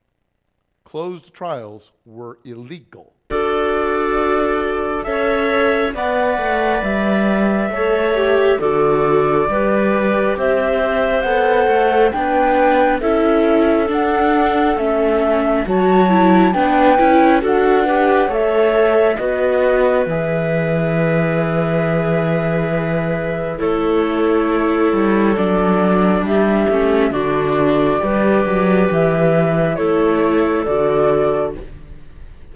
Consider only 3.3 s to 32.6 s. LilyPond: <<
  \new Staff \with { instrumentName = "flute" } { \time 4/4 \tempo 4 = 68 d''2 e''4 fis''4 | e''2 d''2 | e''4 fis''4 g''4 e''4 | fis''4 e''4 a''4 g''4 |
fis''4 e''4 dis''4 e''4~ | e''2. cis''4~ | cis''4 d''4 e''4 d''4~ | d''4 e''4 cis''4 d''4 | }
  \new Staff \with { instrumentName = "clarinet" } { \time 4/4 a'2 cis''4 d''4~ | d''4 cis''4 a'4 b'4 | c''2 b'4 a'4~ | a'2 cis''4 b'4 |
a'8 b'8 cis''4 b'2~ | b'2. a'4~ | a'2 g'4 fis'4 | b'2 a'2 | }
  \new Staff \with { instrumentName = "viola" } { \time 4/4 fis'2 a'4 b'4~ | b'4 a'8 g'8 fis'4 g'4~ | g'4 a'4 d'4 e'4 | d'4 cis'4 fis'8 e'8 d'8 e'8 |
fis'8 g'8 a'4 fis'4 gis'4~ | gis'2. e'4~ | e'4 d'4. cis'8 d'4 | g'2 e'4 fis'4 | }
  \new Staff \with { instrumentName = "cello" } { \time 4/4 d'2 cis'4 b8 a8 | g4 a4 d4 g4 | c'4 b8 a8 b4 cis'4 | d'4 a4 fis4 b8 cis'8 |
d'4 a4 b4 e4~ | e2. a4~ | a8 g8 fis4 g8 a8 d4 | g8 fis8 e4 a4 d4 | }
>>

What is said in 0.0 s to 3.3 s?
closed trials were illegal,